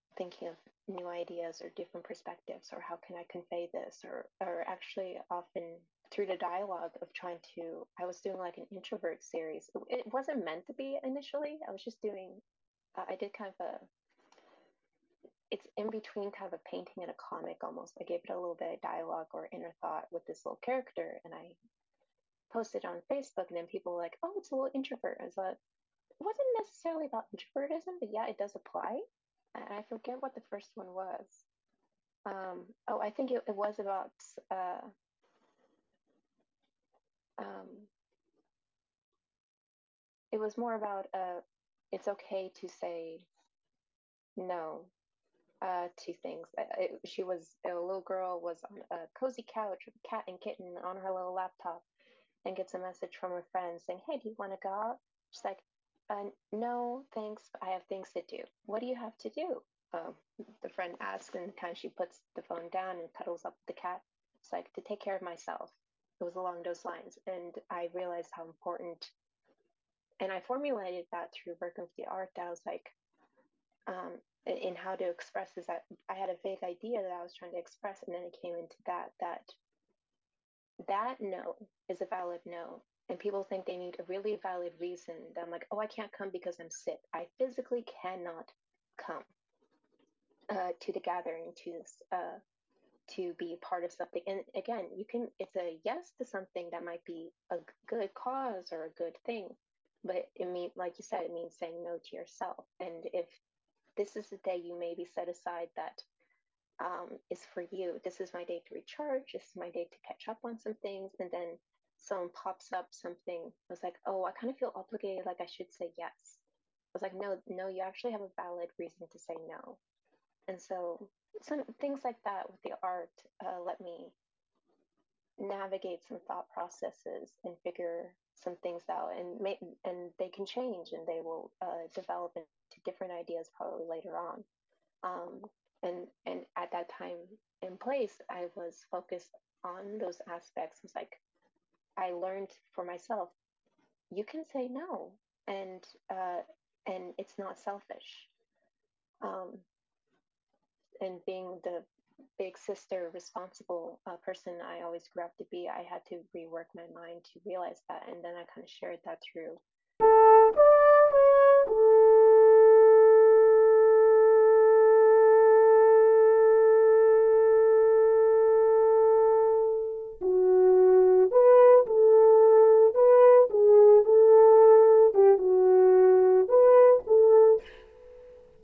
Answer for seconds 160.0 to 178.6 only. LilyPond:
\new Staff \with { instrumentName = "horn" } { \time 4/4 \tempo 4 = 109 a'4 d''4 cis''4 a'4~ | a'1~ | a'1~ | a'1~ |
a'2~ a'8 fis'4.~ | fis'8 b'4 a'2 b'8~ | b'8 gis'4 a'2 g'8 | fis'2 b'4 a'4 | }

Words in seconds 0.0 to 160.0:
thinking of new ideas or different perspectives or how can I convey this or or actually often through the dialogue of trying to I was doing like an introvert series. It wasn't meant to be initially. I was just doing uh, I did kind of a it's in between kind of a painting and a comic almost. I gave it a little bit of dialogue or inner thought with this little character, and I posted on Facebook, and then people were like, "Oh, it's a little introvert." I was like, wasn't necessarily about introvertism, but yeah, it does apply. I forget what the first one was. Um, oh, I think it, it was about. Uh, um, it was more about uh, it's okay to say no uh, two things. It, she was a little girl was on a cozy couch with a cat and kitten on her little laptop, and gets a message from her friend saying, "Hey, do you want to go out?" She's like, uh, "No, thanks. I have things to do." What do you have to do? Um, the friend asks, and kind of she puts the phone down and cuddles up with the cat. It's like to take care of myself. It was along those lines, and I realized how important. And I formulated that through working with the art. That I was like, um, in how to express this that i had a vague idea that i was trying to express and then it came into that that that no is a valid no and people think they need a really valid reason that i'm like oh i can't come because i'm sick i physically cannot come uh, to the gathering to uh, to be part of something and again you can it's a yes to something that might be a good cause or a good thing but it means like you said it means saying no to yourself and if this is the day you maybe set aside that um, is for you. This is my day to recharge. This is my day to catch up on some things. And then someone pops up something. I was like, oh, I kind of feel obligated, like I should say yes. I was like, no, no, you actually have a valid reason to say no. And so some things like that with the art uh, let me navigate some thought processes and figure some things out and and they can change and they will uh, develop into different ideas probably later on. Um, and and at that time in place, I was focused on those aspects. It was like I learned for myself, you can say no, and uh, and it's not selfish. Um, and being the big sister responsible uh, person I always grew up to be, I had to rework my mind to realize that, and then I kind of shared that through